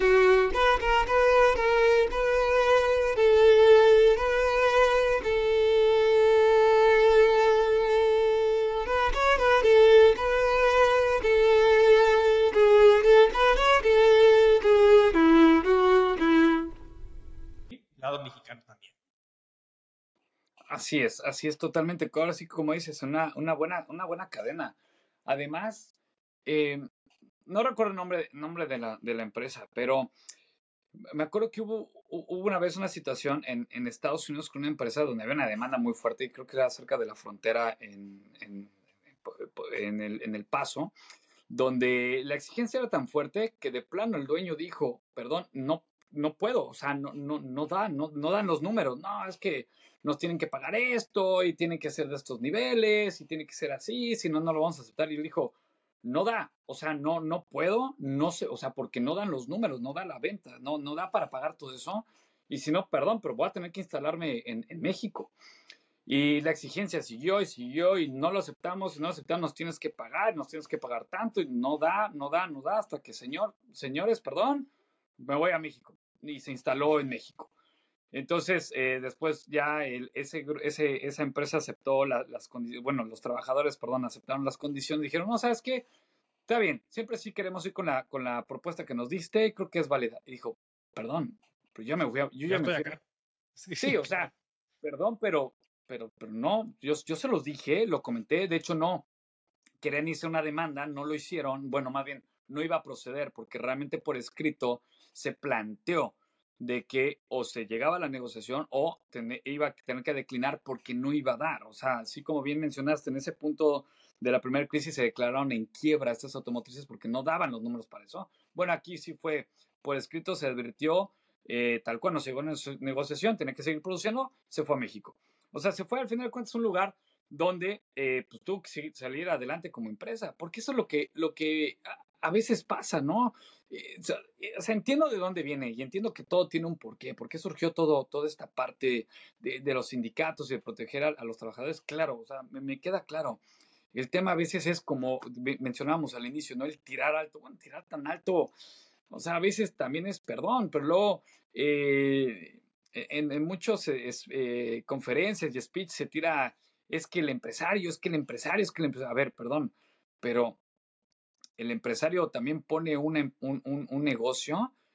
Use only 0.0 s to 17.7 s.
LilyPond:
\new Staff \with { instrumentName = "violin" } { \time 4/4 \tempo 4 = 115 fis'4 b'8 ais'8 b'4 ais'4 | b'2 a'2 | b'2 a'2~ | a'1~ |
a'4 b'8 cis''8 b'8 a'4 b'8~ | b'4. a'2~ a'8 | gis'4 a'8 b'8 cis''8 a'4. | gis'4 e'4 fis'4 e'4 | }